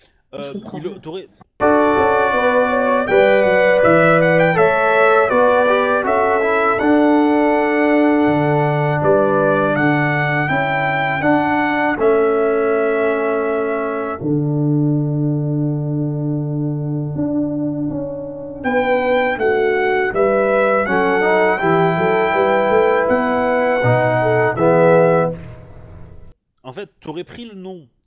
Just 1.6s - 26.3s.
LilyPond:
<<
  \new Staff \with { instrumentName = "trumpet" } { \time 4/4 \tempo 4 = 81 d''2 g''8 fis''8 e''8 fis''16 g''16 | e''4 d''4 e''4 fis''4~ | fis''2 d''4 fis''4 | g''4 fis''4 e''2~ |
e''4 fis''2.~ | fis''2. g''4 | fis''4 e''4 fis''4 g''4~ | g''4 fis''2 e''4 | }
  \new Staff \with { instrumentName = "horn" } { \time 4/4 a'4 b'8 cis''8 d''2 | cis''4 b'4 a'2~ | a'2 b'4 a'4~ | a'1~ |
a'1~ | a'2. b'4 | fis'4 b'4 a'4 g'8 a'8 | b'2~ b'8 a'8 gis'4 | }
  \new Staff \with { instrumentName = "trombone" } { \time 4/4 fis'2 b'2 | a'4 fis'8 g'8 fis'8 e'8 d'4~ | d'1 | e'4 d'4 cis'2~ |
cis'4 d'2.~ | d'1~ | d'2 cis'8 dis'8 e'4~ | e'2 dis'4 b4 | }
  \new Staff \with { instrumentName = "tuba" } { \time 4/4 d'8 cis'8 b4 g8 fis8 e4 | a4 b4 cis'4 d'4~ | d'4 d4 g4 d4 | cis'4 d'4 a2~ |
a4 d2.~ | d4 d'4 cis'4 b4 | a4 g4 fis4 e8 fis8 | g8 a8 b4 b,4 e4 | }
>>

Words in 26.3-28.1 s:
en fait, t'aurais pris le nom.